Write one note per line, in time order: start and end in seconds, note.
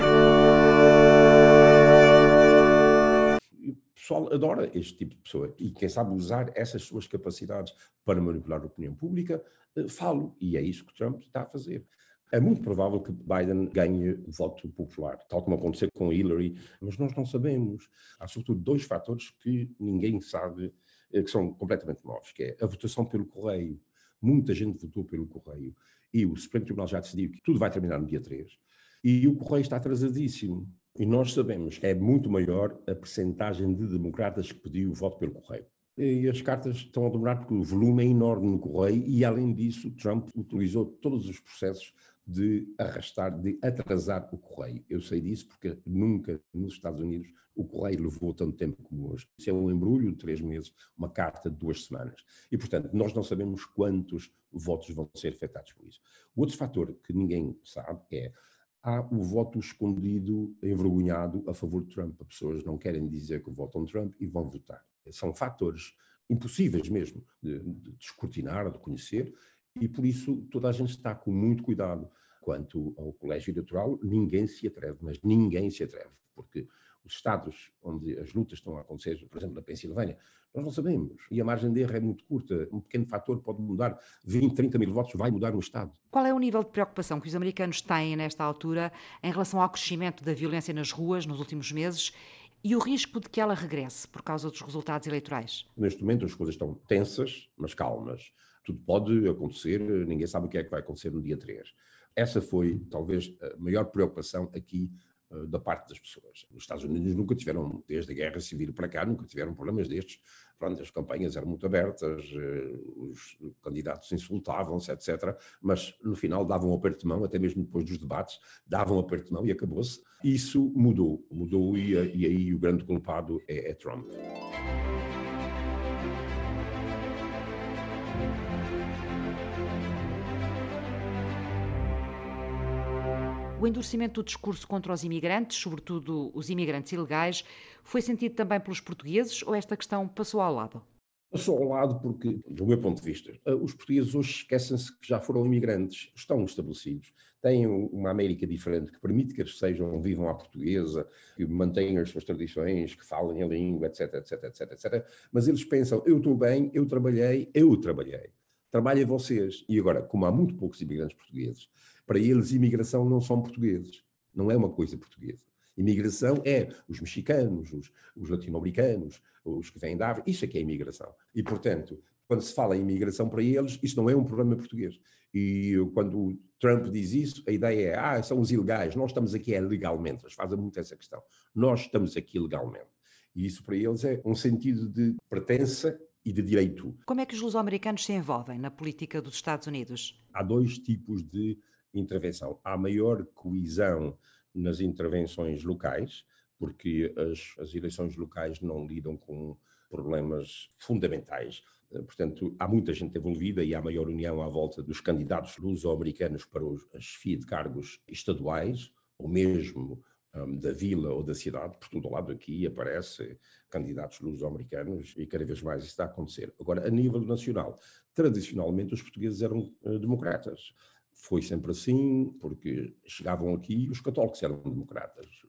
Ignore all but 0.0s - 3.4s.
0.00 3.39 D3
0.00 3.39 A3
0.00 3.39 F#4
0.00 3.39 D5